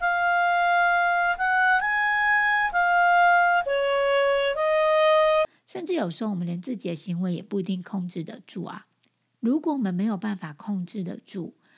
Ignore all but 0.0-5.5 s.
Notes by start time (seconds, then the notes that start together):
0.00 F5
1.37 F#5
1.80 G#5
2.72 F5
3.65 C#5
4.55 D#5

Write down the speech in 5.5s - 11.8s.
甚至有时候，我们连自己的行为也不一定控制得住啊。如果我们没有办法控制得住，